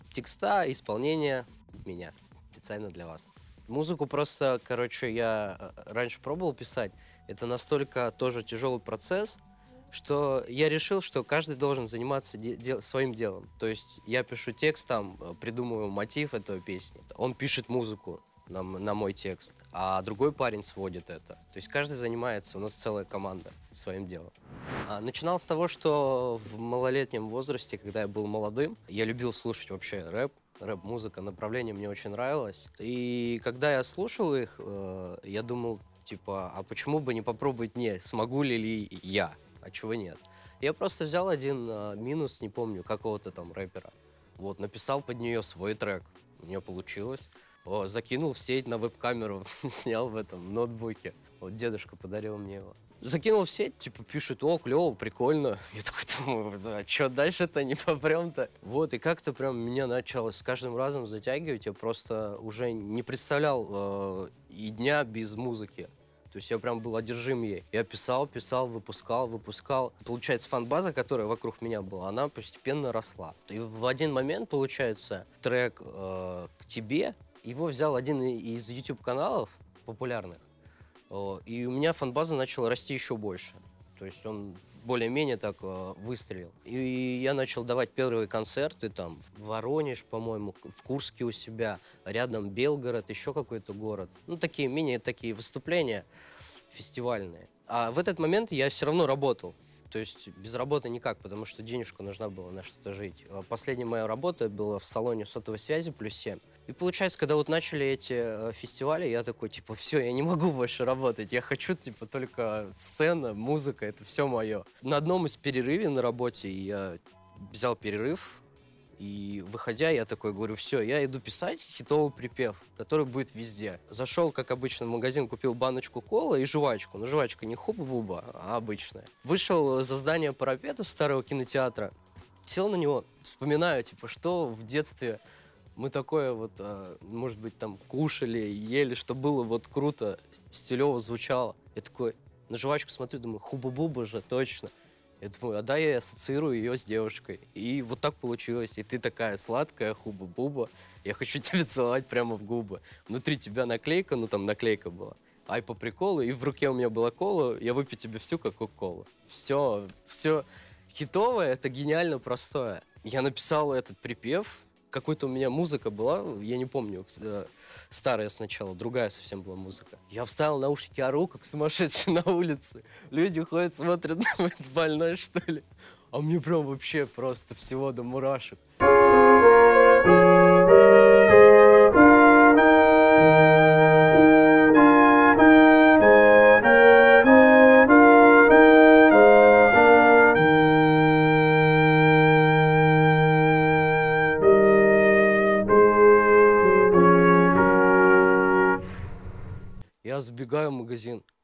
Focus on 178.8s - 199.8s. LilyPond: <<
  \new Staff \with { instrumentName = "trumpet" } { \time 4/4 \tempo 4 = 96 cis''2. dis''4~ | dis''4 f''4 g''2~ | g''4. gis''4 g''4 gis''8~ | gis''8 g''4 gis''4 f''4 g''8~ |
g''8 f''2 g''4.~ | g''1~ | g''4 dis''2 c''4~ | c''4 cis''4 ais'2 | }
  \new Staff \with { instrumentName = "horn" } { \time 4/4 gis'4 ais'8 c''8 cis''2 | c''4 ais'2.~ | ais'2.~ ais'8 c''8~ | c''8 cis''4 c''4 ais'4.~ |
ais'8 c''4 ais'2~ ais'8~ | ais'1~ | ais'2. gis'4~ | gis'2 fis'2 | }
  \new Staff \with { instrumentName = "trombone" } { \time 4/4 f'2 gis'4 ais'4 | gis'4 f'4 dis'2~ | dis'4. f'4 dis'4.~ | dis'8 ais'4 dis'4 f'4 dis'8~ |
dis'4. d'4 dis'4.~ | dis'1~ | dis'1~ | dis'4 cis'2. | }
  \new Staff \with { instrumentName = "tuba" } { \time 4/4 cis'8 c'8 ais4 f4 g4 | gis4 d'4 dis'4 dis4~ | dis8 dis'4 d'4 dis'4 gis8~ | gis8 ais4 c'4 d'4 dis'8~ |
dis'8 gis4 ais4 dis4.~ | dis1~ | dis4 g2 gis4~ | gis8 fis8 f4 fis2 | }
>>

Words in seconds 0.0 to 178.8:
Текста, исполнение меня, специально для вас. Музыку просто, короче, я э, раньше пробовал писать. Это настолько тоже тяжелый процесс, что я решил, что каждый должен заниматься де- де- своим делом. То есть я пишу текст там, э, придумываю мотив этого песни. Он пишет музыку на, на мой текст, а другой парень сводит это. То есть каждый занимается, у нас целая команда своим делом. А, начинал с того, что в малолетнем возрасте, когда я был молодым, я любил слушать вообще рэп, рэп-музыка, направление мне очень нравилось. И когда я слушал их, э, я думал, типа, а почему бы не попробовать мне, смогу ли я, а чего нет. Я просто взял один э, минус, не помню, какого-то там рэпера, вот, написал под нее свой трек, у меня получилось. О, закинул в сеть на веб-камеру, снял в этом ноутбуке. Вот дедушка подарил мне его. Закинул в сеть, типа, пишет, о, клево, прикольно. Я такой думаю, да, что дальше-то не попрем-то? Вот, и как-то прям меня начало с каждым разом затягивать. Я просто уже не представлял э, и дня без музыки. То есть я прям был одержим ей. Я писал, писал, выпускал, выпускал. Получается, фан-база, которая вокруг меня была, она постепенно росла. И в один момент, получается, трек э, «К тебе» его взял один из YouTube-каналов популярных. И у меня фан-база начала расти еще больше. То есть он более-менее так э, выстрелил. И я начал давать первые концерты там в Воронеж, по-моему, в Курске у себя, рядом Белгород, еще какой-то город. Ну, такие менее такие выступления фестивальные. А в этот момент я все равно работал. То есть без работы никак, потому что денежку нужна была на что-то жить. А Последняя моя работа была в салоне сотовой связи плюс 7. И получается, когда вот начали эти э, фестивали, я такой, типа, все, я не могу больше работать. Я хочу, типа, только сцена, музыка, это все мое. На одном из перерыве на работе я взял перерыв, и выходя, я такой говорю, все, я иду писать хитовый припев, который будет везде. Зашел, как обычно, в магазин, купил баночку колы и жвачку. Ну, жвачка не хуба-буба, а обычная. Вышел за здание парапета старого кинотеатра, сел на него, вспоминаю, типа, что в детстве мы такое вот, а, может быть, там кушали, ели, что было вот круто, стилево звучало. Я такой на жвачку смотрю, думаю, хуба-буба же, точно. Я думаю, а да, я ассоциирую ее с девушкой. И вот так получилось. И ты такая сладкая, хуба-буба. Я хочу тебя целовать прямо в губы. Внутри тебя наклейка, ну там наклейка была. Ай по приколу, и в руке у меня была кола, я выпью тебе всю как кока-колу. Все, все хитовое, это гениально простое. Я написал этот припев, какой-то у меня музыка была, я не помню, старая сначала, другая совсем была музыка. Я вставил наушники, ору, как сумасшедший на улице. Люди ходят, смотрят, думают, больной что ли. А мне прям вообще просто всего до мурашек.